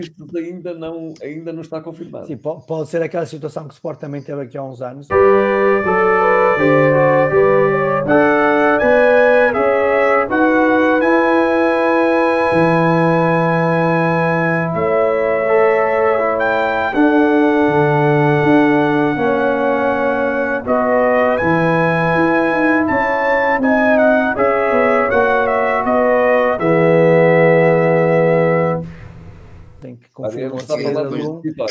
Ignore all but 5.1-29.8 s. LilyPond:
<<
  \new Staff \with { instrumentName = "trumpet" } { \time 4/4 \tempo 4 = 81 d''1 | fis''4 gis''4 e''4 fis''4 | gis''1~ | gis''4 e''2~ e''16 g''8. |
fis''1~ | fis''4 dis''4 gis''2 | a''4 gis''8 fis''8 e''4 fis''8 e''8 | dis''4 e''2. | }
  \new Staff \with { instrumentName = "horn" } { \time 4/4 b'4 a'8 b'8 c''4 b'8 cis''8 | d''2 cis''4 b'4~ | b'1~ | b'4 cis''2. |
a'2. cis''4~ | cis''4 b'2. | cis''4 dis''4 cis''2 | b'4 gis'2. | }
  \new Staff \with { instrumentName = "trombone" } { \time 4/4 g'4 a'4 g'8 fis'8 g'4 | a'4 b'4 gis'4 fis'4 | e'1~ | e'2 a'4 e'4 |
d'2. cis'4~ | cis'4 fis'4 e'2~ | e'4 dis'4 gis'4 fis'4~ | fis'4 b2. | }
  \new Staff \with { instrumentName = "tuba" } { \time 4/4 g4 fis4 d4 g4 | d'4 b4 cis'4 dis'4 | e'2 e2~ | e4 a2. |
d'4 d4 d'4 ais4~ | ais4 b4 e4 e'8 dis'8 | cis'4 c'4 cis'8 b8 ais4 | b4 e2. | }
>>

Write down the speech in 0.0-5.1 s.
vistos, ainda não, ainda não está confirmado. Sim, po- pode ser aquela situação que o Sport também teve aqui há uns anos,